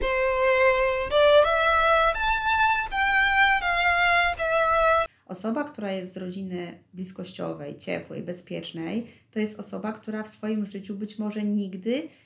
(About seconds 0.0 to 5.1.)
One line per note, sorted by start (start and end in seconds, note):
0.01 1.09 C5
1.10 1.44 D5
1.44 2.14 E5
2.14 2.87 A5
2.91 3.61 G5
3.61 4.33 F5
4.38 5.06 E5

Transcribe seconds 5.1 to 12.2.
Osoba, która jest z rodziny bliskościowej, ciepłej, bezpiecznej, to jest osoba, która w swoim życiu być może nigdy